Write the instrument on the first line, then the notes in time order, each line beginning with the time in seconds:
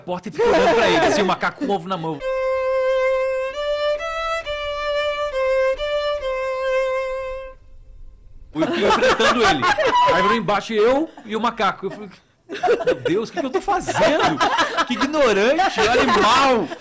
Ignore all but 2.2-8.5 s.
violin
2.20 C5
3.53 D5
3.99 E5
4.45 D5
5.32 C5
5.77 D5
6.20 C5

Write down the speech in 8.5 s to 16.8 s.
Eu fiquei enfrentando ele. Aí virou embaixo eu e o macaco. Eu falei, meu Deus, o que, que eu tô fazendo? Que ignorante, animal.